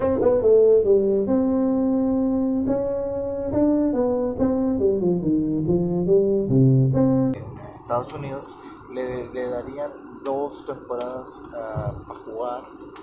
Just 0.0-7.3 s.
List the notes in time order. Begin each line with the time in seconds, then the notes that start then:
0.00 C4
0.21 B3
0.41 A3
0.84 G3
1.26 C4
2.67 C#4
3.52 D4
3.93 B3
4.38 C4
4.79 G3
5.00 F3
5.21 D#3
5.67 F3
6.06 G3
6.49 C3
6.93 C4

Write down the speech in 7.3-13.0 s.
Estados Unidos, le, darían dos temporadas uh, a jugar